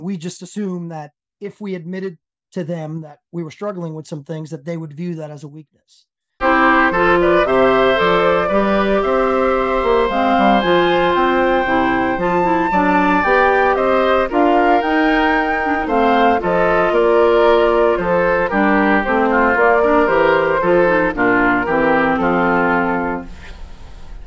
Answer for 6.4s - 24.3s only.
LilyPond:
<<
  \new Staff \with { instrumentName = "flute" } { \time 4/4 \tempo 4 = 114 c''4. d''8 e''4 d''4~ | d''4 e''2 f''4 | gis''4 g''2 a''4~ | a''4 g''4 dis''4 f''4 |
g''2 f''4 dis''4 | d''2 c''4 ais'4 | c''4 d''4 c''2 | ais'2 a'2 | }
  \new Staff \with { instrumentName = "oboe" } { \time 4/4 g'4 a'8 b'8 c''2 | b'4 c''2.~ | c''1 | d''2 c''4 ais'4~ |
ais'2 c''4 a'4 | ais'2 a'4 g'4~ | g'8 f'4 ais'4. a'4 | f'4 g'4 f'2 | }
  \new Staff \with { instrumentName = "clarinet" } { \time 4/4 e'4 f'4 g'4 a'4 | g'2. c'4 | f'2 e'4 f'8 e'8 | d'4 g'2 f'4 |
dis'4. d'16 dis'16 c'4 f'4~ | f'2. d'4 | c'4 ais8 d'8 g'4 f'8 dis'8 | d'4 c'2. | }
  \new Staff \with { instrumentName = "bassoon" } { \time 4/4 c'4 f4 c4 f4 | g4 c'4. ais8 gis8 g8 | f4 c'4 c4 f4 | fis4 b4 c'4 d'4 |
dis'2 a4 f4 | ais2 f4 g4 | a4 ais4 e4 f4 | ais,4 e4 f2 | }
>>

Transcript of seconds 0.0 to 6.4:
We just assume that if we admitted to them that we were struggling with some things, that they would view that as a weakness.